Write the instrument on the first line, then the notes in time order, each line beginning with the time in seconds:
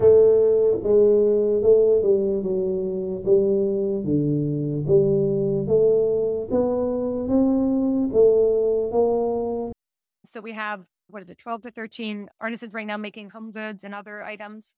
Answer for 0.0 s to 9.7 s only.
tuba
0.00 A3
0.83 G#3
1.62 A3
2.02 G3
2.43 F#3
3.25 G3
4.04 D3
4.87 G3
5.67 A3
6.50 B3
7.28 C4
8.13 A3
8.91 A#3